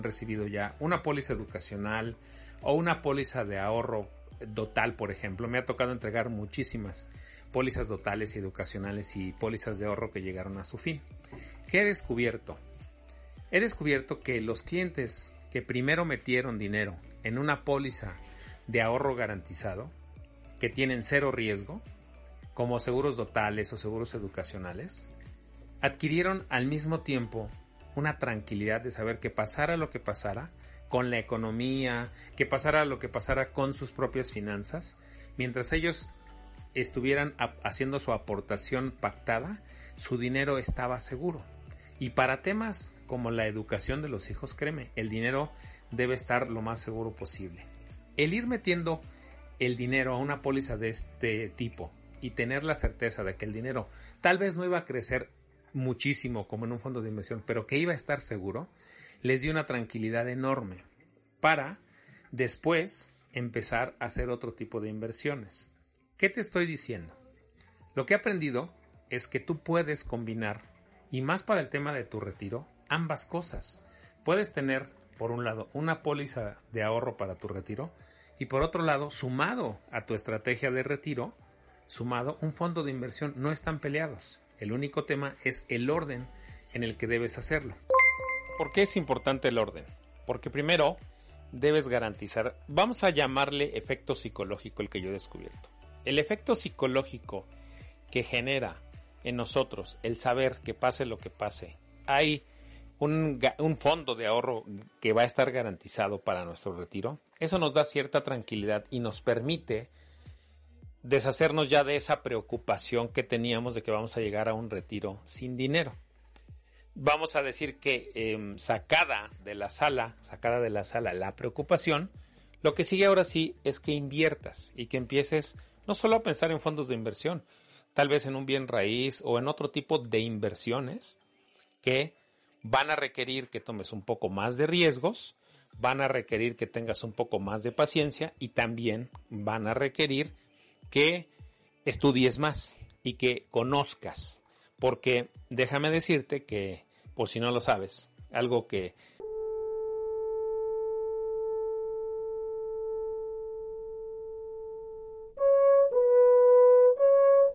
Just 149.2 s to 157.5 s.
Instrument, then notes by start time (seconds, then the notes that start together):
horn
149.20 A4
155.37 C#5
155.91 B4
156.97 C#5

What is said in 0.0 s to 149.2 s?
recibido ya una póliza educacional o una póliza de ahorro Dotal, por ejemplo. Me ha tocado entregar muchísimas pólizas dotales y educacionales y pólizas de ahorro que llegaron a su fin. ¿Qué he descubierto? He descubierto que los clientes que primero metieron dinero en una póliza de ahorro garantizado, que tienen cero riesgo, como seguros dotales o seguros educacionales, adquirieron al mismo tiempo una tranquilidad de saber que pasara lo que pasara, con la economía, que pasara lo que pasara con sus propias finanzas, mientras ellos estuvieran haciendo su aportación pactada, su dinero estaba seguro. Y para temas como la educación de los hijos, créeme, el dinero debe estar lo más seguro posible. El ir metiendo el dinero a una póliza de este tipo y tener la certeza de que el dinero tal vez no iba a crecer muchísimo como en un fondo de inversión, pero que iba a estar seguro, les dio una tranquilidad enorme para después empezar a hacer otro tipo de inversiones. ¿Qué te estoy diciendo? Lo que he aprendido es que tú puedes combinar, y más para el tema de tu retiro, ambas cosas. Puedes tener, por un lado, una póliza de ahorro para tu retiro, y por otro lado, sumado a tu estrategia de retiro, sumado un fondo de inversión, no están peleados. El único tema es el orden en el que debes hacerlo. ¿Por qué es importante el orden? Porque primero debes garantizar, vamos a llamarle efecto psicológico el que yo he descubierto. El efecto psicológico que genera en nosotros el saber que pase lo que pase, hay un, un, fondo de ahorro que va a estar garantizado para nuestro retiro, eso nos da cierta tranquilidad y nos permite deshacernos ya de esa preocupación que teníamos de que vamos a llegar a un retiro sin dinero. Vamos a decir que em, sacada de la sala, sacada de la sala la preocupación, lo que sigue ahora sí es que inviertas y que empieces no solo a pensar en fondos de inversión, tal vez en un bien raíz o en otro tipo de inversiones que van a requerir que tomes un poco más de riesgos, van a requerir que tengas un poco más de paciencia y también van a requerir que estudies más y que conozcas. Porque déjame decirte que, por si no lo sabes, algo que,